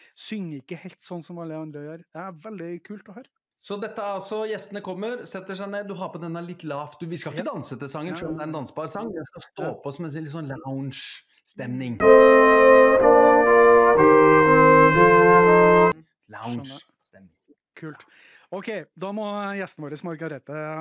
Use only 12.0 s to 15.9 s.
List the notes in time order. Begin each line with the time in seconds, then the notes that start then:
12.00 A3 C4 C5 D#5
12.99 A#3 D4 D5
13.45 F4 A#4
13.95 D#3 G4 C5
14.45 C4
14.93 F3 F4 A4
15.43 D#4